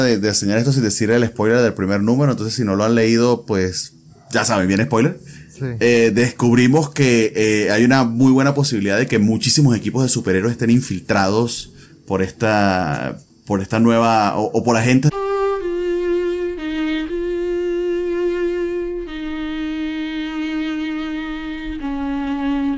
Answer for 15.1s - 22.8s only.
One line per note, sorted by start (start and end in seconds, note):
15.11 15.60 G4
15.60 16.57 F4
16.57 17.07 D#4
17.08 19.06 F4
19.06 21.79 D#4
21.80 22.77 C#4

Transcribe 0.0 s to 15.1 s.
de, de enseñar esto sin decir el spoiler del primer número. Entonces, si no lo han leído, pues ya saben, viene spoiler. Sí. Eh, descubrimos que eh, hay una muy buena posibilidad de que muchísimos equipos de superhéroes estén infiltrados por esta, por esta nueva, o, o por agentes